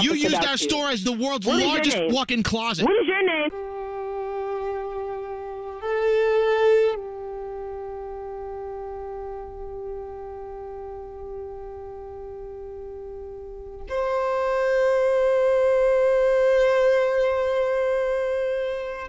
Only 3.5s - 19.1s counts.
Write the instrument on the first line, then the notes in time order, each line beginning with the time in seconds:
violin
3.50 G4
5.81 A4
6.95 G4
13.88 C5